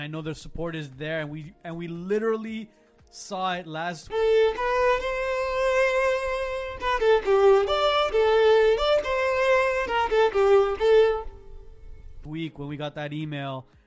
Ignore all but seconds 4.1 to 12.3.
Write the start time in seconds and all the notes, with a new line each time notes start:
4.10 A4
4.56 B4
5.00 C5
6.80 B4
7.00 A4
7.25 G4
7.67 D5
8.12 A4
8.77 D5
9.04 C5
9.87 A#4
10.09 A4
10.32 G4
10.78 A4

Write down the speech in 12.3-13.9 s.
week when we got that email